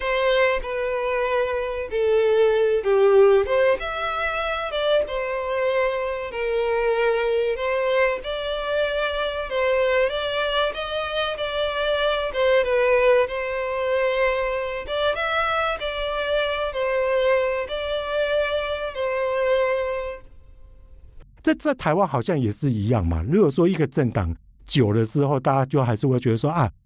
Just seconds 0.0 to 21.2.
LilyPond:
\new Staff \with { instrumentName = "violin" } { \time 4/4 \tempo 4 = 95 c''4 b'2 a'4~ | a'8 g'4 c''8 e''4. d''8 | c''2 ais'2 | c''4 d''2 c''4 |
d''4 dis''4 d''4. c''8 | b'4 c''2~ c''8 d''8 | e''4 d''4. c''4. | d''2 c''2 | }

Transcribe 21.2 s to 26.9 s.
在在台湾好像也是一样嘛。如果说一个政党久了之后，大家就还是会觉得说啊，